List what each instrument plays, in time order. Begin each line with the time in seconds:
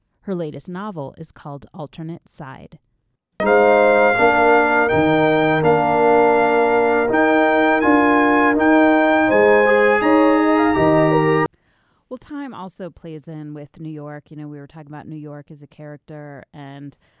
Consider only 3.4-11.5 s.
3.40 tuba G#3, trombone D#4, horn C5, trumpet F5
4.17 tuba A#3, trombone D4, horn A#4
4.88 tuba D#3, trombone D#4, trumpet G5
5.61 tuba A#3, trombone D4, trumpet F5
7.09 trombone D#4, tuba D#4, trumpet G5
7.81 tuba D4, trombone F4, trumpet G#5
8.54 trombone D#4, tuba D#4, trumpet G5
9.26 tuba G#3, horn C5, trumpet G#5
9.66 trombone G#4
10.01 tuba D#4, horn C#5, trumpet A#5
10.38 horn D#5
10.57 horn F5
10.73 tuba D#3, trombone G4, horn D#5
11.11 horn A#4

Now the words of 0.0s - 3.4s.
Her latest novel is called Alternate Side.